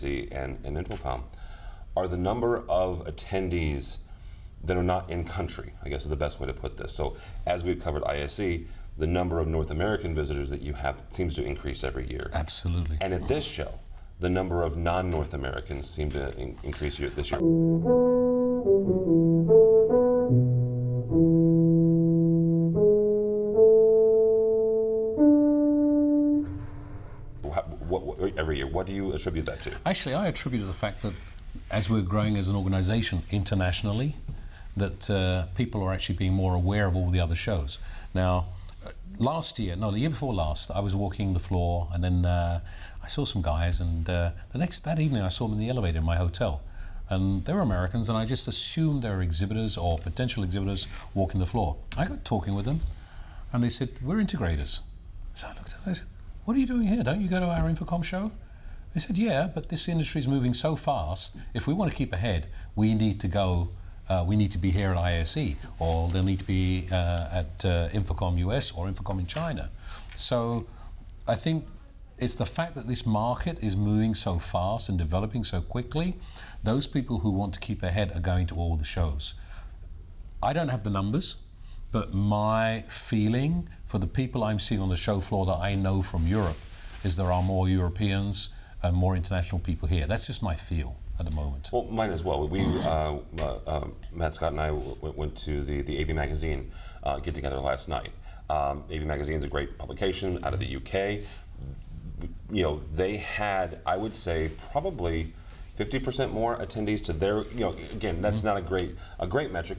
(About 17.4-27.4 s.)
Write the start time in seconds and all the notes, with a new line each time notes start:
17.40 E3
17.85 B3
18.64 G3
18.87 F#3
19.06 E3
19.47 A3
19.89 B3
20.28 B2
21.10 E3
22.74 G#3
23.54 A3
25.17 D4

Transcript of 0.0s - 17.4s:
and, and InfoComm, are the number of attendees that are not in country. I guess is the best way to put this. So, as we've covered ISE, the number of North American visitors that you have seems to increase every year. Absolutely. And at this show, the number of non-North Americans seem to in- increase year, this year.